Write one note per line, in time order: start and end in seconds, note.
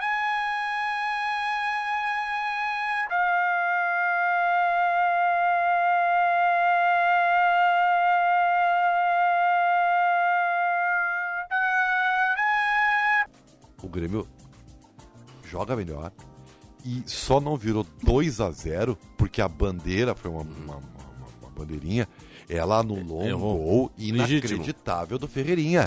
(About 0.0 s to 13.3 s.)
0.00 3.09 G#5
3.09 11.47 F5
11.50 12.36 F#5
12.36 13.24 G#5